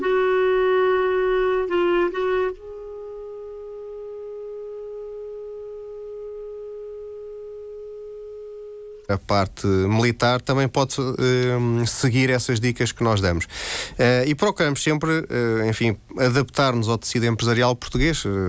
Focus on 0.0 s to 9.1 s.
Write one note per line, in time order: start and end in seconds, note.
0.00 1.68 F#4
1.68 2.10 F4
2.11 2.50 F#4
2.50 9.05 G#4